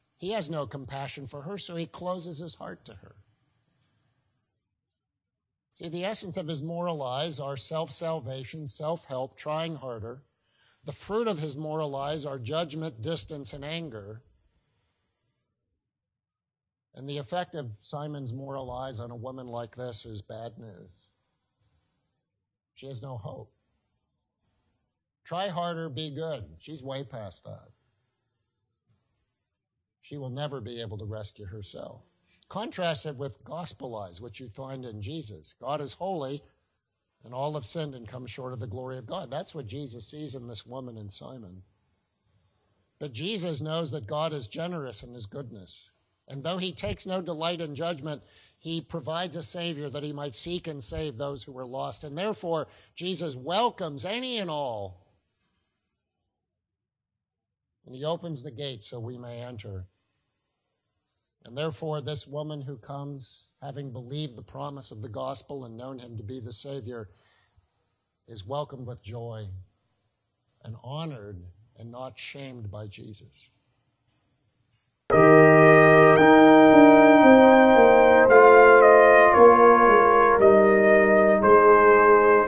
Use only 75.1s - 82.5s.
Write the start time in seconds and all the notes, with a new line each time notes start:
75.10 D#3 G4 A#4 D#5
76.16 D#4 G5
76.71 D4
77.22 C4 C5
77.75 A#3
78.28 A3 F4 F5
78.81 D#5
79.33 A#3 A#4 C#5
79.87 G#3
80.38 G3 D#4 D#5
81.40 G#3 G#4 C5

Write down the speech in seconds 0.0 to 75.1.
he has no compassion for her, so he closes his heart to her. See, the essence of his moral eyes are self salvation, self help, trying harder. The fruit of his moral eyes are judgment, distance, and anger. And the effect of Simon's moral eyes on a woman like this is bad news. She has no hope. Try harder, be good. She's way past that. She will never be able to rescue herself. Contrast it with gospel eyes, which you find in Jesus. God is holy, and all have sinned and come short of the glory of God. That's what Jesus sees in this woman and Simon. But Jesus knows that God is generous in his goodness. And though he takes no delight in judgment, he provides a Savior that he might seek and save those who were lost. And therefore, Jesus welcomes any and all. And he opens the gate so we may enter. And therefore, this woman who comes, having believed the promise of the gospel and known him to be the Savior, is welcomed with joy and honored and not shamed by Jesus.